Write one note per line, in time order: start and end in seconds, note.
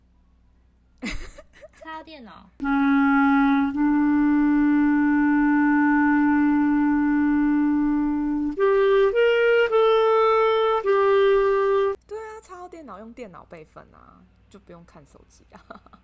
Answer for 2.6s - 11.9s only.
2.60 3.72 C#4
3.72 8.53 D4
8.56 9.12 G4
9.12 9.69 A#4
9.69 10.82 A4
10.83 11.95 G4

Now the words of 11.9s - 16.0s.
对啊，插到电脑用电脑备份啊，就不用看手机啊。